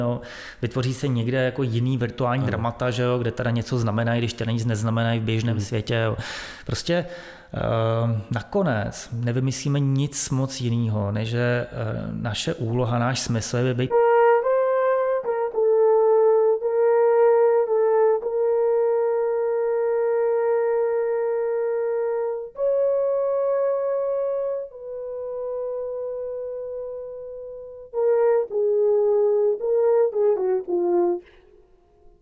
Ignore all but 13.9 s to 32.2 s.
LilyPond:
\new Staff \with { instrumentName = "horn" } { \time 4/4 \tempo 4 = 111 ais'4 c''4. ais'8 a'4~ | a'4 ais'2 a'4 | ais'1~ | ais'1 |
cis''1 | b'1~ | b'2 ais'4 gis'4~ | gis'4 ais'4 gis'8 fis'8 f'4 | }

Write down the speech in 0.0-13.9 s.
jo. Vytvoří se někde jako jiný virtuální ano. dramata, že jo, kde teda něco znamená, když teda nic neznamená v běžném mm. světě, jo. Prostě Uh, nakonec nevymyslíme nic moc jiného, než že uh, naše úloha, náš smysl je být